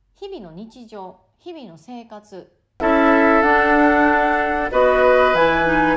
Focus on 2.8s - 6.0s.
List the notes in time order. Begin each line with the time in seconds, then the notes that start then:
2.80 C#4 E4 A4 E5
3.42 D4 F#5
4.71 B3 F#4 B4 D#5
5.33 E3 E4 G#5
5.65 D#4